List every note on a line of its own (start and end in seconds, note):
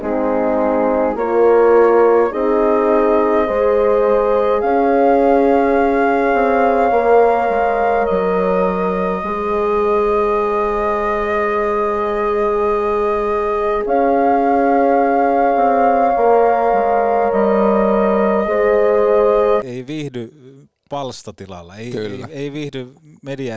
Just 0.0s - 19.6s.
0.00 1.15 G#3
0.00 1.17 C4
0.00 1.15 D#4
0.00 1.17 G#4
1.15 2.30 A#3
1.15 2.30 F4
1.15 2.31 A#4
1.15 2.32 C#5
2.30 3.48 C4
2.30 3.45 D#4
2.30 3.46 G#4
2.30 4.60 D#5
3.45 4.62 G#3
3.45 6.92 G#4
3.45 4.62 C5
4.60 6.33 C#4
4.60 9.24 C#5
4.60 8.05 F5
6.33 6.91 C4
6.91 7.48 A#3
6.91 9.23 A#4
7.49 8.07 G#3
8.05 9.22 F#3
8.05 13.82 D#5
9.22 13.84 G#3
9.22 16.17 G#4
9.22 13.85 C5
13.85 15.55 C#4
13.85 18.47 C#5
13.85 17.31 F5
15.55 16.13 C4
16.16 16.72 A#3
16.16 18.45 A#4
16.72 17.30 G#3
17.31 18.47 G3
17.31 19.62 D#5
18.45 19.62 G#3
18.45 19.61 G#4
18.45 19.62 C5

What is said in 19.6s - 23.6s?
ei viihdy palstatilalla, ei, ei, Kyllä. ei viihdy media